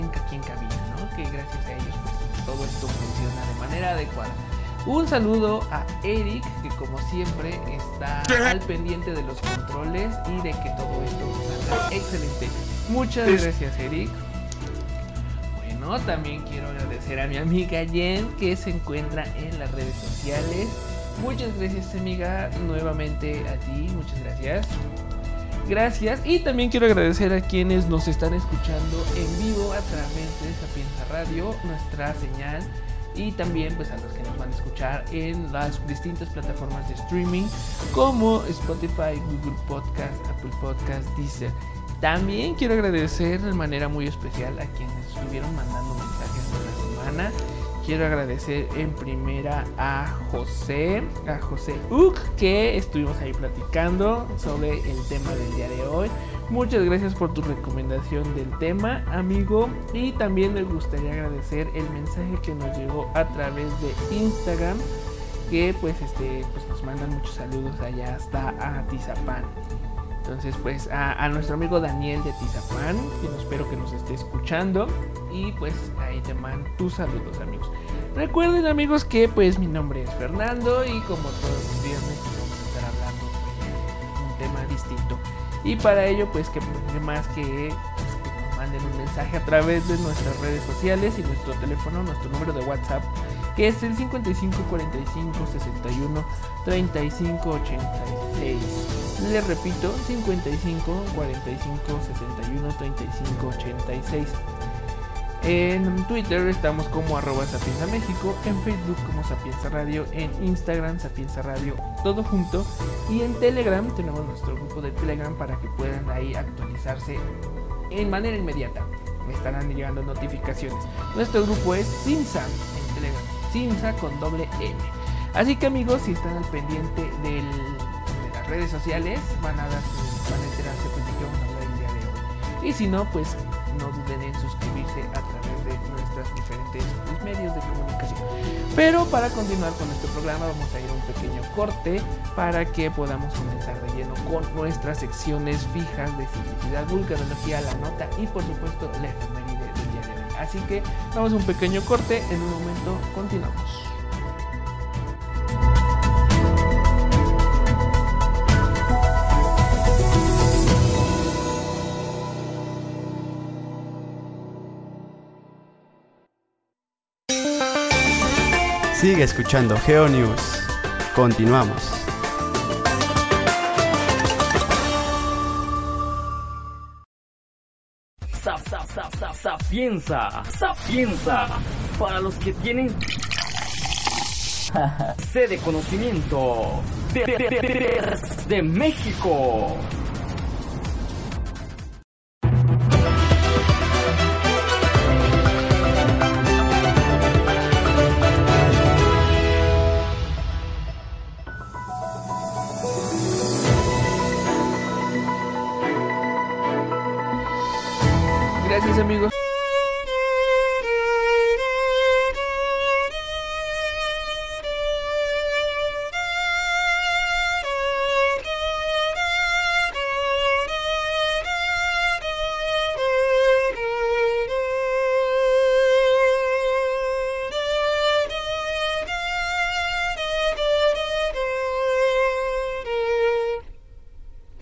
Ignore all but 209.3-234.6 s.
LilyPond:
\new Staff \with { instrumentName = "violin" } { \time 4/4 \tempo 4 = 79 cis''4 c''4 ais'4 c''4 | cis''4 dis''2 d''4~ | d''4 f''2 cis''4 | dis''4 f''4 cis''4 dis''4 |
f''4 dis''4 c''4 ais'4 | c''1 | d''4 dis''4 f''4. dis''8 | d''8 dis''8 c''2 ais'4 | }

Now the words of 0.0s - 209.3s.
en, aquí en cabina, ¿no? Que gracias a ellos pues, todo esto funciona de manera adecuada. Un saludo a Eric, que como siempre está al pendiente de los controles y de que todo esto salga excelente. Muchas gracias, Eric. Bueno, también quiero agradecer a mi amiga Jen, que se encuentra en las redes sociales. Muchas gracias amiga, nuevamente a ti, muchas gracias. Gracias y también quiero agradecer a quienes nos están escuchando en vivo a través de Sapienza Radio, nuestra señal y también pues a los que nos van a escuchar en las distintas plataformas de streaming como Spotify, Google Podcast, Apple Podcast, Deezer. También quiero agradecer de manera muy especial a quienes estuvieron mandando mensajes esta semana quiero agradecer en primera a José, a José Uk, que estuvimos ahí platicando sobre el tema del día de hoy. Muchas gracias por tu recomendación del tema, amigo. Y también me gustaría agradecer el mensaje que nos llegó a través de Instagram, que pues este pues nos mandan muchos saludos allá hasta a Tizapán. Entonces, pues a, nuestro amigo Daniel de Tizapán, que espero que nos esté escuchando. Y pues ahí te mando tus saludos, amigos. Recuerden, amigos, que pues mi nombre es Fernando y como todos los viernes vamos a estar hablando de un tema distinto. Y para ello, pues que más que, pues, que nos manden un mensaje a través de nuestras redes sociales y nuestro teléfono, nuestro número de WhatsApp, que es el 55 45 61 35 86. Les repito, 55 45 61 35 86. En Twitter estamos como arroba Sapienza México, en Facebook como Sapienza Radio, en Instagram Sapienza Radio, todo junto. Y en Telegram tenemos nuestro grupo de Telegram para que puedan ahí actualizarse en manera inmediata. Me estarán llegando notificaciones. Nuestro grupo es Simsa en Telegram, Simsa con doble M. Así que amigos, si están al pendiente de las redes sociales, van a, dar, van a enterarse pues, de qué vamos a hablar el día de hoy. Y si no, pues no duden en suscribirse a través de nuestros diferentes medios de comunicación. Pero para continuar con nuestro programa vamos a ir a un pequeño corte para que podamos comenzar de lleno con nuestras secciones fijas de simplicidad, vulganología, la nota y por supuesto la efeméride del día de hoy. Así que vamos a un pequeño corte, en un momento continuamos. Sigue escuchando GeoNews. Continuamos. Sapienza, sapienza, para los que tienen sede conocimiento de, de, de, de México.